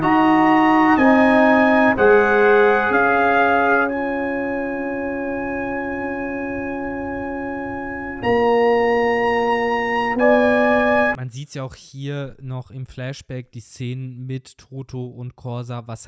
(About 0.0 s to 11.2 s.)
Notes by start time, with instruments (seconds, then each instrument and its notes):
0.00 tuba D#4, trombone F#4, horn D#5, trumpet A#5
0.96 tuba C4, trombone D#4, trumpet G#5
1.96 tuba G#3, trombone G#4, horn C5, trumpet F#5
2.89 tuba C#4, horn C#5, trumpet F5
3.89 trombone F4, trumpet G#5
8.22 tuba A#3, trumpet A#5
10.15 tuba B3, horn D5, trumpet G#5